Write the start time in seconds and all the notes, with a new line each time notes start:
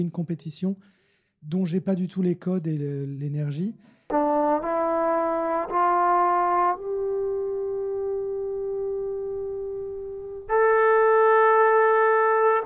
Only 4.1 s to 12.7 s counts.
4.10 D4
4.61 E4
5.69 F4
6.76 G4
10.48 A4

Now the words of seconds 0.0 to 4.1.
une compétition dont j'ai pas du tout les codes et l'énergie.